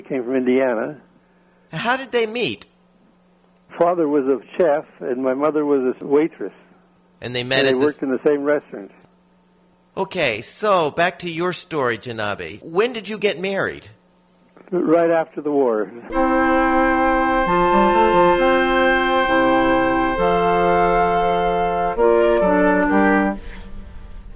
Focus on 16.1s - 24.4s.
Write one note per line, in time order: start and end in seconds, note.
16.10 17.46 C4
16.10 17.45 E4
16.10 21.97 C5
16.10 17.46 G5
17.46 17.68 F3
17.46 19.26 F4
17.46 18.37 A5
17.71 17.92 G3
17.92 18.12 A3
18.12 18.35 F3
18.37 19.27 C4
18.37 20.19 G5
19.26 20.17 C3
19.26 20.15 E4
20.15 21.95 F3
20.15 21.96 A4
20.15 21.96 F5
21.95 22.40 A#3
21.95 22.44 F4
21.95 22.39 A#4
21.95 22.86 D5
22.39 22.85 F#3
22.39 23.35 D4
22.39 22.85 A4
22.86 23.36 G3
22.86 23.34 G4
22.86 23.31 A#4